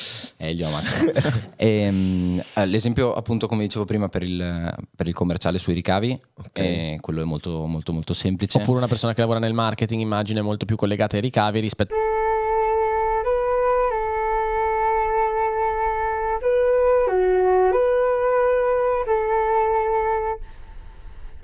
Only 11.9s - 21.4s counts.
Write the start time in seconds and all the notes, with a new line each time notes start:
11.90 A4
13.24 B4
13.90 A4
16.41 B4
17.07 F#4
17.72 B4
19.06 A4